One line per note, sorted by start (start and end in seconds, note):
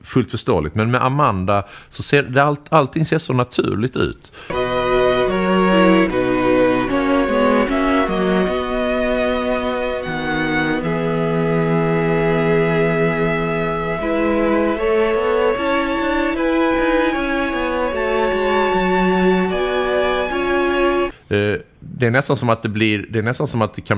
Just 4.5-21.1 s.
4.50 5.26 B2
4.50 5.71 F#4
4.50 5.29 B4
4.50 5.29 D#5
5.26 6.05 F#3
5.26 6.08 A#4
5.26 6.08 C#5
5.71 6.10 E4
6.09 6.88 B2
6.09 6.87 D#4
6.09 10.82 F#4
6.09 6.88 B4
6.87 7.27 A#3
6.87 7.27 C#4
6.87 7.69 C#5
7.27 7.67 G#3
7.27 7.66 B3
7.66 8.07 A#3
7.66 8.06 C#4
7.66 8.09 E5
8.07 8.47 F#3
8.07 8.46 A#3
8.07 10.02 D#5
8.47 13.99 B3
8.47 10.05 B3
10.02 10.81 D#3
10.02 10.81 F#5
10.81 13.97 E3
10.81 13.98 G#4
10.81 15.56 E5
13.99 14.75 G#3
13.99 14.78 E4
13.99 14.78 B4
14.75 15.14 A3
14.75 15.57 A4
14.75 16.35 C#5
15.14 15.54 B3
15.56 15.96 C#4
15.56 17.91 E4
15.56 16.35 A5
15.99 16.33 D4
16.33 16.73 E4
16.33 17.12 B4
16.33 17.94 G#5
16.77 17.15 D#4
17.12 17.53 C#4
17.12 19.49 C#5
17.53 17.92 B3
17.91 18.31 A3
17.91 20.28 F#4
17.91 19.51 A5
18.32 18.71 G#3
18.73 19.50 F#3
19.49 20.29 B3
19.49 20.28 D5
19.49 21.09 G#5
20.29 21.08 C#4
20.29 21.09 F4
20.29 21.10 C#5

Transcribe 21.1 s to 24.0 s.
Eh, det är nästan som att det blir, det är nästan som att det kan